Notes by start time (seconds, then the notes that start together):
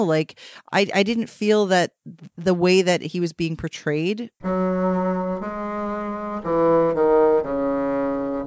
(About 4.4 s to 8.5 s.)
4.43 F#3
5.40 G#3
6.43 E3
6.94 D#3
7.42 C#3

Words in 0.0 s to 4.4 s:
like I I didn't feel that the way that he was being portrayed